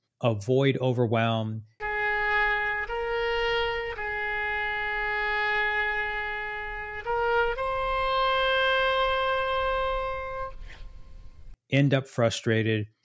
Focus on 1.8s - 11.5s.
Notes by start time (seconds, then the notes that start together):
1.80 G#4
2.88 A#4
3.96 G#4
7.05 A#4
7.56 C5